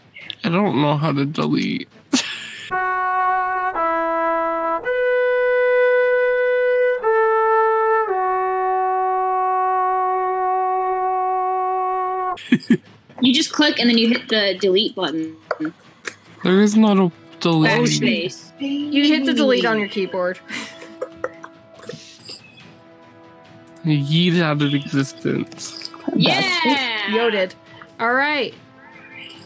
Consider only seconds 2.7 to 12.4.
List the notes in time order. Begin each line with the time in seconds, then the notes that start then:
2.70 F#4
3.75 E4
4.84 B4
7.02 A4
8.08 F#4